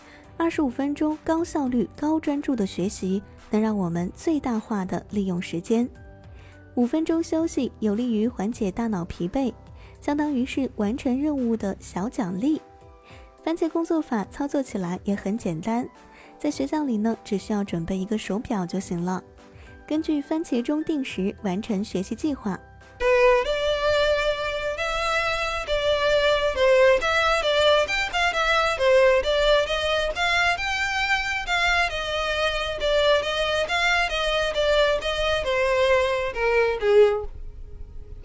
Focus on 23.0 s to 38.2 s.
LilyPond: \new Staff \with { instrumentName = "violin" } { \time 4/4 \tempo 4 = 135 b'4 d''2. | e''2 d''2 | c''4 e''4 d''4 g''8 f''8 | e''4 c''4 d''4 dis''4 |
f''4 g''2 f''4 | dis''2 d''4 dis''4 | f''4 dis''4 d''4 dis''4 | c''2 ais'4 gis'4 | }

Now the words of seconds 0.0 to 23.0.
二十五分钟高效率、高专注的学习，能让我们最大化的利用时间。五分钟休息有利于缓解大脑疲惫，相当于是完成任务的小奖励。番茄工作法操作起来也很简单，在学校里呢，只需要准备一个手表就行了，根据番茄钟定时完成学习计划。